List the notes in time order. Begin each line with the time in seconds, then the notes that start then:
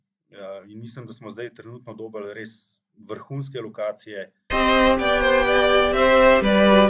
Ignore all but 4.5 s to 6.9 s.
4.50 C4 G4 C5 D#5
4.98 B3 D5 G5
5.20 C5
5.46 D5
5.92 C4 C5 E5
6.41 G3 B4 D5
6.70 F#4